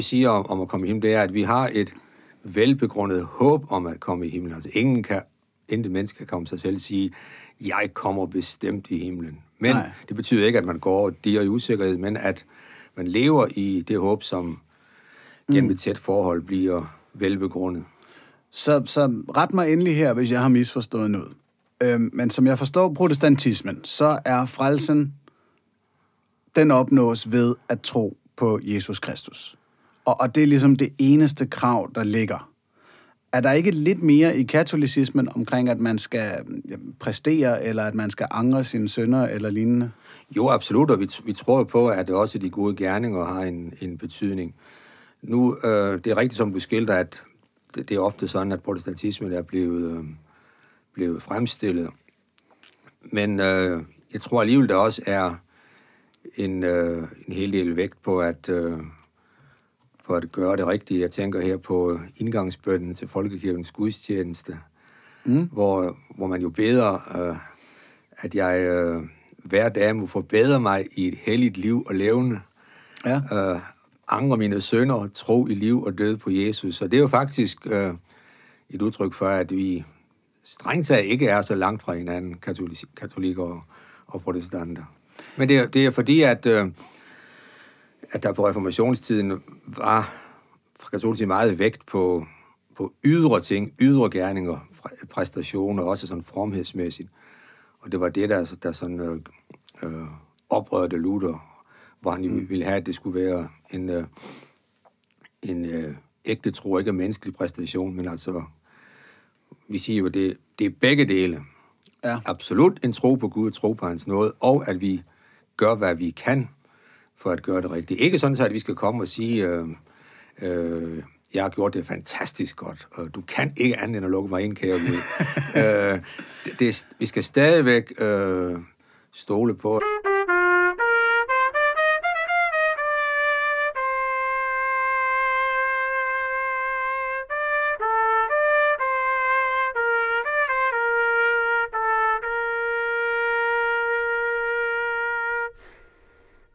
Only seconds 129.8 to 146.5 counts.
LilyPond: \new Staff \with { instrumentName = "trumpet" } { \time 4/4 \tempo 4 = 122 gis'8 g'8 f'4 ais'4 c''8 d''8 | dis''8 f''16 e''16 f''8 dis''8 d''2 | c''1~ | c''2.~ c''16 d''8.~ |
d''16 a'4 d''4 c''4.~ c''16~ | c''16 ais'4 d''8 c''8 ais'4.~ ais'16~ | ais'16 a'4 ais'2~ ais'8.~ | ais'1 | }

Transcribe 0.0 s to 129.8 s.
siger om, om at komme i himlen, det er, at vi har et velbegrundet håb om at komme i himlen. Altså ingen kan, intet menneske kan om sig selv sige, jeg kommer bestemt i himlen. Men Nej. det betyder ikke, at man går og i usikkerhed, men at man lever i det håb, som gennem mm. et tæt forhold bliver velbegrundet. Så, så ret mig endelig her, hvis jeg har misforstået noget. Øhm, men som jeg forstår protestantismen, så er frelsen, den opnås ved at tro på Jesus Kristus. og, og det er ligesom det eneste krav, der ligger. Er der ikke lidt mere i katolicismen omkring, at man skal præstere, eller at man skal angre sine sønner, eller lignende? Jo, absolut, og vi, vi tror på, at også de gode gerninger har en, en betydning. Nu, øh, det er rigtigt, som du skildrer, at det, det er ofte sådan, at protestantismen er blevet, øh, blevet fremstillet. Men øh, jeg tror alligevel, der også er en, øh, en hel del vægt på at, øh, på at gøre det rigtige. Jeg tænker her på indgangsbønden til Folkekirkens gudstjeneste, mm. hvor, hvor man jo beder, øh, at jeg øh, hver dag må forbedre mig i et helligt liv og levende. Ja. Øh, angre mine sønder, tro i liv og død på Jesus. Så det er jo faktisk øh, et udtryk for, at vi strengt taget ikke er så langt fra hinanden, katolikker og, og protestanter. Men det er, det er fordi, at, øh, at der på reformationstiden var fra katolisk meget vægt på, på ydre ting, ydre gerninger, præstationer, også sådan fromhedsmæssigt. Og det var det, der, der sådan øh, øh, oprørte Luther, hvor han mm. ville have, at det skulle være en, øh, en øh, ægte tro, ikke en menneskelig præstation, men altså, vi siger jo, det, det er begge dele. Ja. Absolut en tro på Gud, tro på hans nåde, og at vi gør, hvad vi kan for at gøre det rigtigt. Ikke sådan, at vi skal komme og sige, øh, øh, jeg har gjort det fantastisk godt, og du kan ikke andet end at lukke mig ind, kære Gud. øh, det, det, vi skal stadigvæk øh, stole på,